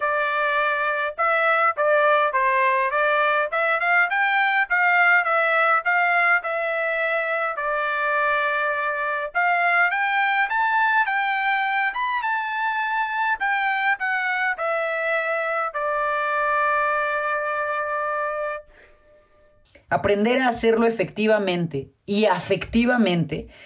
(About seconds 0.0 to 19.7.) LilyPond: \new Staff \with { instrumentName = "trumpet" } { \time 4/4 \tempo 4 = 103 d''2 e''4 d''4 | c''4 d''4 e''8 f''8 g''4 | f''4 e''4 f''4 e''4~ | e''4 d''2. |
f''4 g''4 a''4 g''4~ | g''8 b''8 a''2 g''4 | fis''4 e''2 d''4~ | d''1 | }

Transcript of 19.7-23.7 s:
Aprender a hacerlo efectivamente y afectivamente